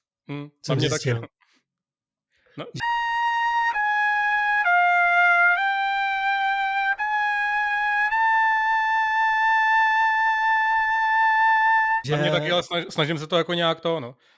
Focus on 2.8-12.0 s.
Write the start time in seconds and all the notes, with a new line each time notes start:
2.80 A#5
3.73 G#5
4.64 F5
5.56 G5
6.97 G#5
8.10 A5